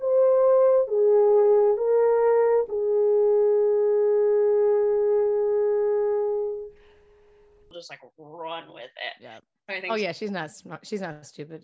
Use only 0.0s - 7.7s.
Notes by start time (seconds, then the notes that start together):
0.00 C5
0.87 G#4
1.77 A#4
2.68 G#4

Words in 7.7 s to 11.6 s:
just like run with it. yeah So I think Oh yeah, she's not smart. She's not stupid.